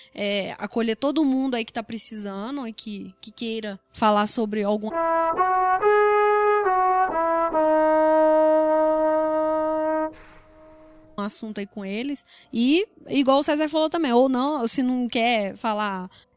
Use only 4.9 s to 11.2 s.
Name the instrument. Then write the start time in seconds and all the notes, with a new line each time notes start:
trombone
4.90 E4
5.37 F#4
5.81 G#4
6.64 F#4
7.11 E4
7.51 D#4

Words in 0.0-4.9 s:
é, acolher todo mundo aí que tá precisando e que, que queira falar sobre algum